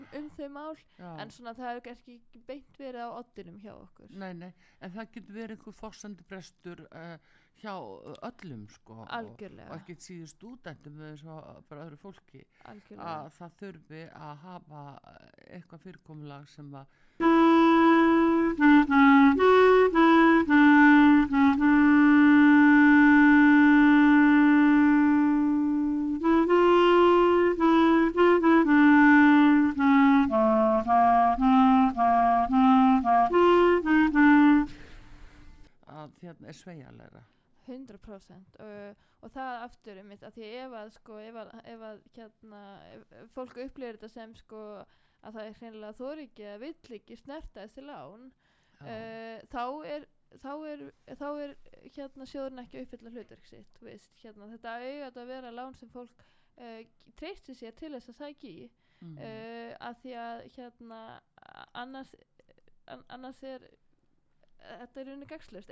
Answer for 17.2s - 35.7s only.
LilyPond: \new Staff \with { instrumentName = "clarinet" } { \time 4/4 \tempo 4 = 110 e'2~ e'8 d'8 cis'4 | fis'4 e'4 d'4. cis'8 | d'1~ | d'1~ |
d'8 e'8 f'2 e'4 | f'8 e'8 d'2 cis'4 | a4 ais4 c'4 ais4 | c'4 ais8 f'4 dis'8 d'4 | }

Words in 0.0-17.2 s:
um, um þau mál já. en svona það hefur ekki beint verið á oddinum hjá okkur. Nei, nei, en það getur verið einhver fórsendubrestur uh, hjá öllum sko og, algjörlega, og ekki síður stúdendum eins og bara öðru fólki algjörlega. að það þurfi að hafa eitthvað fyrirkomulag sem að,